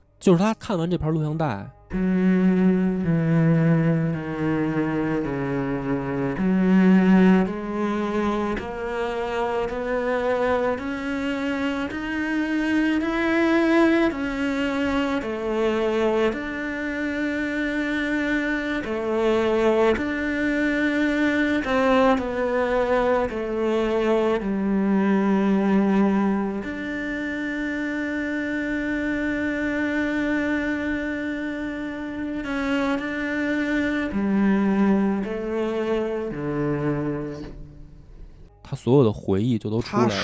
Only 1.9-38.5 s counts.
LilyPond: \new Staff \with { instrumentName = "cello" } { \time 4/4 \tempo 4 = 54 fis4 e4 dis4 cis4 | fis4 gis4 ais4 b4 | cis'4 dis'4 e'4 cis'4 | a4 d'2~ d'16 a8.~ |
a16 d'4. c'8 b4 a8.~ | a16 g2 d'4.~ d'16~ | d'2.~ d'8 cis'8 | d'4 g4 a4 d4 | }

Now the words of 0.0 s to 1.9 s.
就是他看完这盘录像带，